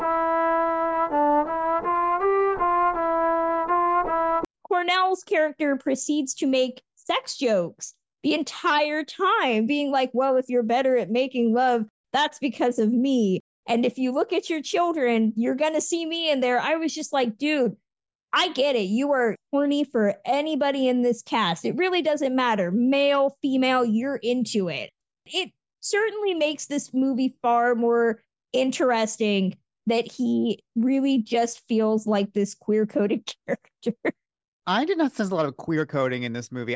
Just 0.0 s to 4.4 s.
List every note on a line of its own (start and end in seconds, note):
0.00 1.10 E4
1.10 1.45 D4
1.45 1.82 E4
1.83 2.20 F4
2.20 2.57 G4
2.59 2.94 F4
2.94 3.68 E4
3.68 4.05 F4
4.06 4.43 E4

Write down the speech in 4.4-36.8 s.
Cornel's character proceeds to make sex jokes the entire time, being like, well, if you're better at making love, that's because of me. And if you look at your children, you're going to see me in there. I was just like, dude, I get it. You are horny for anybody in this cast. It really doesn't matter. Male, female, you're into it. It certainly makes this movie far more interesting that he really just feels like this queer coded character. I did not sense a lot of queer coding in this movie.